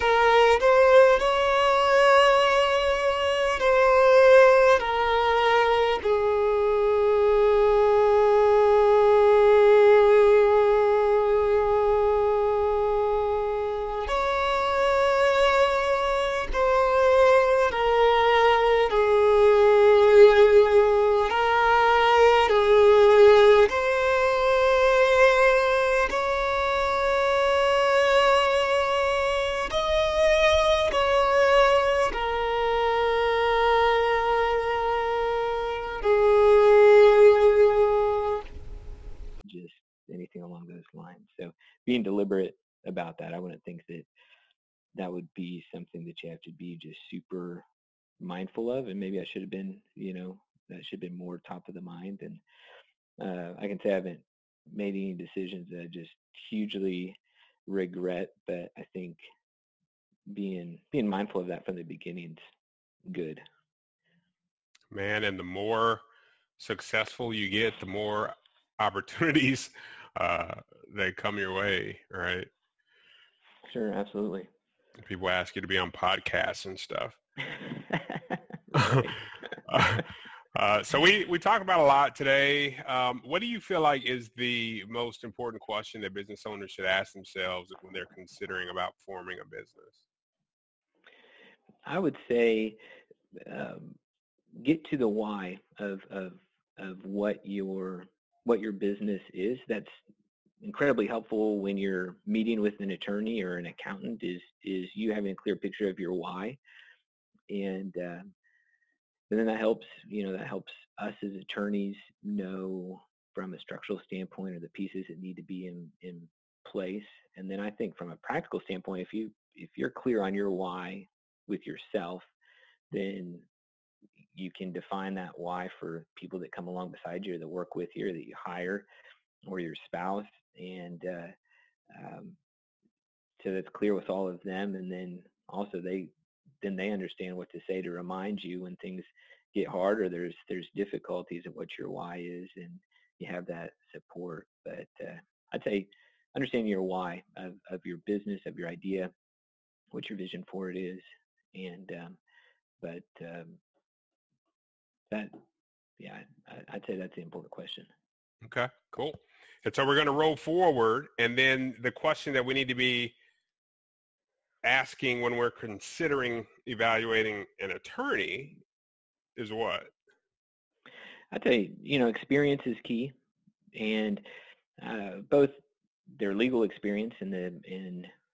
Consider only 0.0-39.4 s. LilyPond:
\new Staff \with { instrumentName = "violin" } { \time 4/4 \tempo 4 = 50 ais'8 c''8 cis''2 c''4 | ais'4 gis'2.~ | gis'2.~ gis'8. cis''16~ | cis''4.~ cis''16 c''4 ais'4 gis'16~ |
gis'4.~ gis'16 ais'4 gis'4 c''16~ | c''4.~ c''16 cis''2~ cis''16~ | cis''8. dis''4 cis''4 ais'4~ ais'16~ | ais'2 gis'2 | }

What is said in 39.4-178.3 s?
Just anything along those lines. So being deliberate about that, I wouldn't think that that would be something that you have to be just super mindful of. And maybe I should have been, you know, that should have been more top of the mind. And uh, I can say I haven't made any decisions that I just hugely regret, but I think being being mindful of that from the beginning's good. Man, and the more successful you get, the more opportunities uh, that come your way, right? Sure, absolutely. People ask you to be on podcasts and stuff. uh, so we, we talk about a lot today. Um, what do you feel like is the most important question that business owners should ask themselves when they're considering about forming a business? I would say um, get to the why of, of, of what your what your business is. That's incredibly helpful when you're meeting with an attorney or an accountant is is you having a clear picture of your why and uh, and then that helps you know that helps us as attorneys know from a structural standpoint or the pieces that need to be in in place. And then i think from a practical standpoint if you if you're clear on your why with yourself then you can define that why for people that come along beside you or that work with you or that you hire or your spouse. And uh, um, so that's clear with all of them. And then also they then they understand what to say to remind you when things get hard or there's there's difficulties of what your why is and you have that support but uh, i'd say understanding your why of, of your business of your idea what your vision for it is and um, but um, that yeah I, i'd say that's the important question okay cool and so we're going to roll forward. And then the question that we need to be asking when we're considering evaluating an attorney is what? I'd say, you know, experience is key. And uh, both their legal experience and the, and